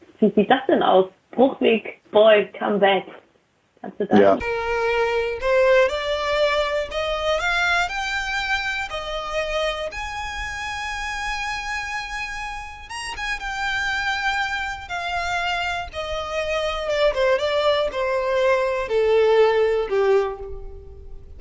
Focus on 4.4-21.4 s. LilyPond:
\new Staff \with { instrumentName = "violin" } { \time 4/4 \tempo 4 = 120 ais'2 c''4 d''4~ | d''4 dis''4 f''4 g''4~ | g''4 dis''2 gis''4~ | gis''1~ |
gis''4 ais''8 gis''8 g''2~ | g''4 f''2 dis''4~ | dis''4 d''8 c''8 d''4 c''4~ | c''4 a'2 g'4 | }